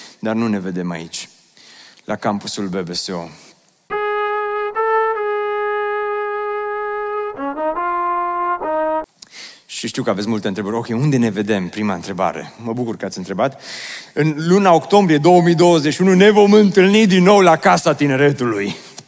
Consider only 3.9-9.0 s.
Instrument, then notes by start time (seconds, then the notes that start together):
trombone
3.90 G#4
4.75 A4
5.15 G#4
7.36 C#4
7.56 D#4
7.75 F4
8.63 D#4